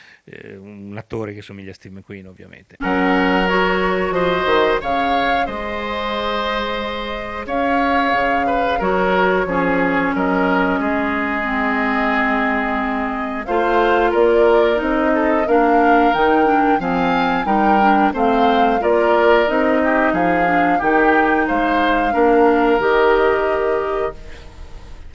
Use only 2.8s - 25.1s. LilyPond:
<<
  \new Staff \with { instrumentName = "flute" } { \time 4/4 \tempo 4 = 90 fis''4 cis''4 dis''4 f''4 | dis''2. f''4~ | f''4 cis''2 dis''4~ | dis''1 |
f''4 d''4 dis''4 f''4 | g''4 gis''4 g''4 f''4 | d''4 dis''4 f''4 g''4 | f''2 dis''2 | }
  \new Staff \with { instrumentName = "oboe" } { \time 4/4 ais'2 c''4 cis''4 | c''2. cis''4~ | cis''8 b'8 ais'4 gis'4 ais'4 | gis'1 |
c''4 ais'4. a'8 ais'4~ | ais'4 f''4 ais'4 c''4 | ais'4. g'8 gis'4 g'4 | c''4 ais'2. | }
  \new Staff \with { instrumentName = "clarinet" } { \time 4/4 cis'4 fis'2 gis'4~ | gis'1~ | gis'4 fis'4 cis'2~ | cis'4 c'2. |
f'2 dis'4 d'4 | dis'8 d'8 c'4 dis'8 d'8 c'4 | f'4 dis'4. d'8 dis'4~ | dis'4 d'4 g'2 | }
  \new Staff \with { instrumentName = "bassoon" } { \time 4/4 fis2 f8 dis8 cis4 | gis2. cis'4 | cis4 fis4 f4 fis4 | gis1 |
a4 ais4 c'4 ais4 | dis4 f4 g4 a4 | ais4 c'4 f4 dis4 | gis4 ais4 dis2 | }
>>